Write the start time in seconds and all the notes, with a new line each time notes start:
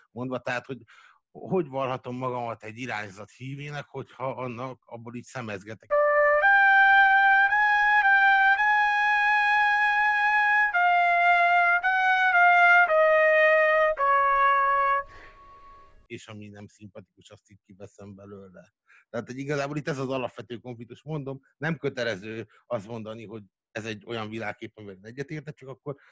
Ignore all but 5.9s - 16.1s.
5.90 D5
6.41 G5
7.49 G#5
8.03 G5
8.57 G#5
10.73 F5
11.82 F#5
12.33 F5
12.88 D#5
13.97 C#5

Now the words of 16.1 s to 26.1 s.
és ami nem szimpatikus, azt itt kiveszem belőle. Tehát hogy igazából itt ez az alapvető konfliktus, mondom, nem kötelező azt mondani, hogy ez egy olyan világkép, amivel egyetértek, csak akkor